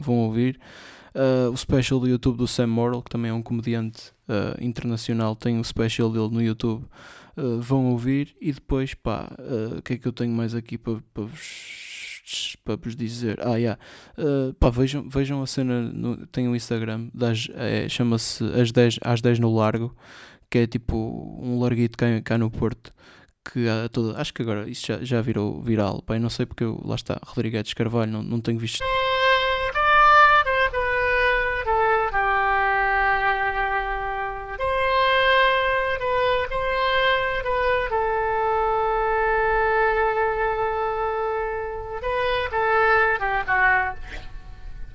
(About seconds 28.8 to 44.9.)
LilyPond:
\new Staff \with { instrumentName = "oboe" } { \time 4/4 \tempo 4 = 127 c''2 d''4. c''8 | b'2 a'4 g'4~ | g'1~ | g'16 c''2. b'8.~ |
b'16 c''2 b'4 a'8.~ | a'1~ | a'1 | b'4 a'4. g'8 fis'4 | }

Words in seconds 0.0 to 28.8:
vão ouvir. Uh, o special do YouTube do Sam Morrill, que também é um comediante uh, internacional, tem o special dele no YouTube, uh, vão ouvir e depois, pá, o que é que eu tenho mais aqui para, para vos, para vos dizer? Ah, yeah. pá, vejam, vejam a cena, no, tem um Instagram, é, chama-se às 10, às 10 no Largo, que é tipo um larguito cá, cá no Porto, que há toda, acho que agora isso já, já virou viral, pai, não sei porque eu, lá está, Rodrigues Carvalho, não, não tenho visto os